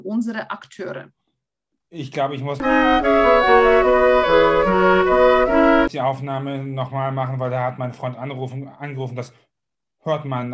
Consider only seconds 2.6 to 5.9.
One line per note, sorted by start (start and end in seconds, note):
2.60 3.00 C4
2.60 3.00 D#4
2.60 3.03 D#5
2.60 2.82 G#5
2.82 3.02 F#5
3.00 3.21 C#4
3.00 3.41 G#4
3.00 3.84 C#5
3.00 3.40 E5
3.22 3.43 B3
3.40 4.24 F#4
3.40 3.61 F#5
3.46 3.82 A#3
3.63 3.83 E5
3.82 4.22 B3
3.82 4.65 B4
3.82 4.23 D#5
4.23 4.64 E3
4.23 4.67 G#4
4.23 5.04 C#5
4.64 5.05 F#3
4.64 5.48 F#4
4.64 5.05 A#4
5.05 5.47 B3
5.05 5.46 B4
5.05 5.44 D#5
5.44 5.88 C#4
5.44 5.88 E4
5.44 5.88 A#4
5.44 5.85 E5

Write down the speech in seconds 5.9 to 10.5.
die Aufnahme nochmal machen, weil da hat mein Freund angerufen, angerufen. Das hört man.